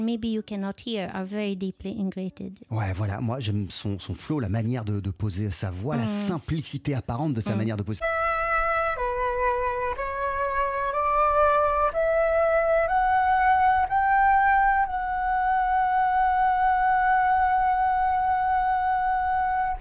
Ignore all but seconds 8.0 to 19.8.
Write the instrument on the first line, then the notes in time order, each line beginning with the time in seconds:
flute
8.00 E5
8.96 B4
9.97 C#5
10.92 D5
11.93 E5
12.87 F#5
13.88 G5
14.85 F#5